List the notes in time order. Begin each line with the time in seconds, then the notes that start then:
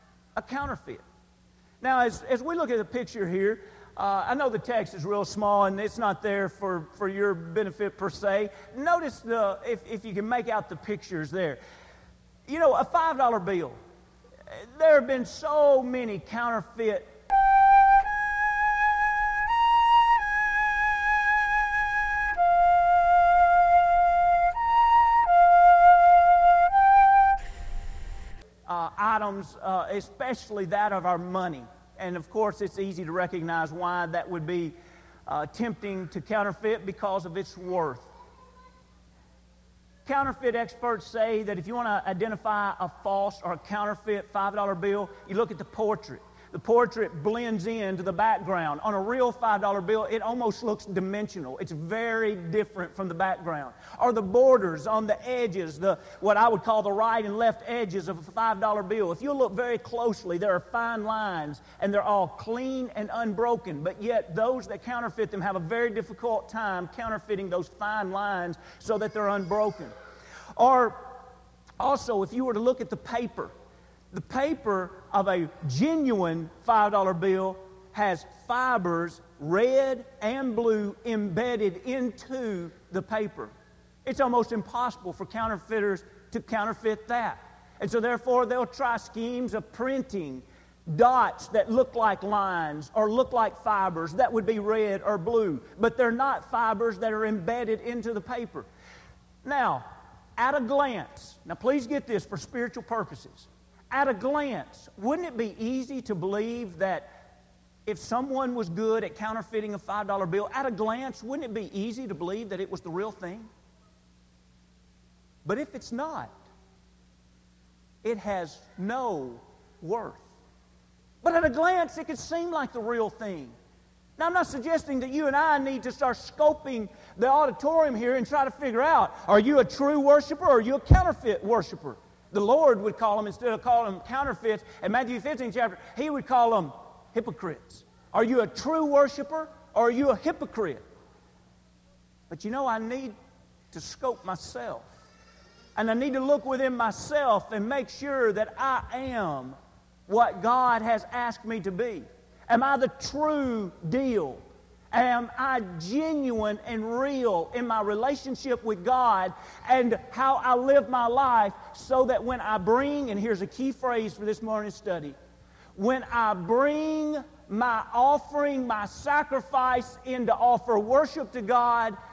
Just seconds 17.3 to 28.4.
17.30 G5
18.03 G#5
19.47 A#5
20.18 G#5
22.35 F5
24.54 A#5
25.25 F5
26.68 G5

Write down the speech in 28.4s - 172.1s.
uh, items, uh, especially that of our money. And of course, it's easy to recognize why that would be uh, tempting to counterfeit because of its worth. Counterfeit experts say that if you want to identify a false or a counterfeit $5 bill, you look at the portrait. The portrait blends into the background. On a real $5 bill, it almost looks dimensional. It's very different from the background. Or the borders on the edges, the, what I would call the right and left edges of a $5 bill. If you look very closely, there are fine lines and they're all clean and unbroken. But yet, those that counterfeit them have a very difficult time counterfeiting those fine lines so that they're unbroken. Or also, if you were to look at the paper, the paper of a genuine $5 bill has fibers, red and blue, embedded into the paper. It's almost impossible for counterfeiters to counterfeit that. And so, therefore, they'll try schemes of printing dots that look like lines or look like fibers that would be red or blue, but they're not fibers that are embedded into the paper. Now, at a glance, now please get this for spiritual purposes at a glance, wouldn't it be easy to believe that if someone was good at counterfeiting a $5 bill, at a glance, wouldn't it be easy to believe that it was the real thing? But if it's not, it has no worth. But at a glance, it could seem like the real thing. Now, I'm not suggesting that you and I need to start scoping the auditorium here and try to figure out are you a true worshiper or are you a counterfeit worshiper? The Lord would call them, instead of calling them counterfeits, in Matthew 15 chapter, He would call them hypocrites. Are you a true worshiper or are you a hypocrite? But you know, I need to scope myself. And I need to look within myself and make sure that I am what God has asked me to be. Am I the true deal? Am I genuine and real in my relationship with God and how I live my life so that when I bring, and here's a key phrase for this morning's study, when I bring my offering, my sacrifice in to offer worship to God,